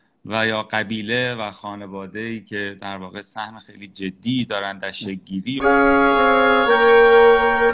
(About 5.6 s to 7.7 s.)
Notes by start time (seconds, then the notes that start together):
5.60 C#4 G#4 C#5 F5
6.15 C4
6.65 A#3 A#4 G5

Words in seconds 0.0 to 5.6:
و یا قبیله و خانواده ای که در واقع سهم خیلی جدی دارن در شگیری